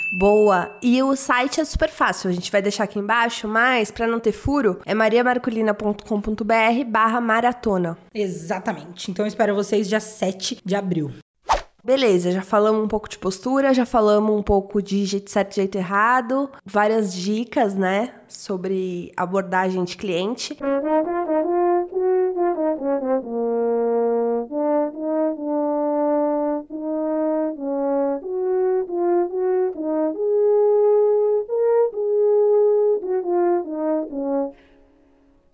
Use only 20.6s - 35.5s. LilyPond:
\new Staff \with { instrumentName = "horn" } { \time 4/4 \tempo 4 = 138 cis'8 dis'8 f'8 dis'8 f'4 fis'4 | f'8 dis'8 cis'8 c'8 ais2~ | ais4 d'4 dis'4 d'4~ | d'2 dis'2 |
cis'4. fis'4. f'4 | fis'4 dis'4 gis'2~ | gis'4 ais'4 gis'2~ | gis'8 fis'8 f'4 dis'4 cis'4 | }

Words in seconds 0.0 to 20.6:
Boa! E o site é super fácil, a gente vai deixar aqui embaixo, mas para não ter furo, é mariamarcolina.com.br barra maratona. Exatamente. Então eu espero vocês dia 7 de abril. Beleza, já falamos um pouco de postura, já falamos um pouco de jeito certo, jeito errado, várias dicas, né, sobre abordagem de cliente.